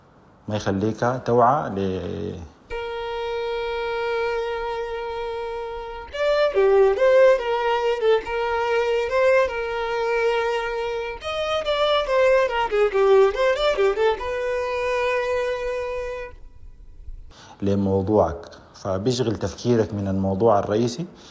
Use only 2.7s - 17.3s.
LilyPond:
\new Staff \with { instrumentName = "violin" } { \time 4/4 \tempo 4 = 141 ais'1~ | ais'1 | d''4 g'4 c''4 ais'4~ | ais'8 a'8 ais'2 c''4 |
ais'1 | dis''4 d''4 c''4 ais'8 gis'8 | g'4 c''8 d''8 g'8 a'8 b'4~ | b'1 | }